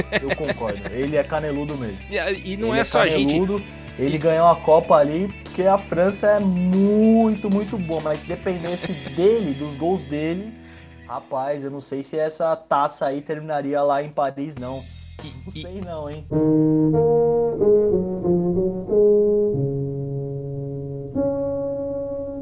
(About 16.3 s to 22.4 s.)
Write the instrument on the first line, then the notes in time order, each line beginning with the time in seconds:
tuba
16.31 D#3
16.92 A#3
17.59 G#3
17.91 F#3
18.23 F3
18.54 F#3
18.89 G#3
19.53 C#3
21.14 C#4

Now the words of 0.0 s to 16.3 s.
Eu concordo. ele é caneludo mesmo. E, e não ele é, é só a gente. Ele ganhou a Copa ali porque a França é muito, muito boa. Mas se dependesse dele, dos gols dele, rapaz, eu não sei se essa taça aí terminaria lá em Paris, não. Não sei não, hein?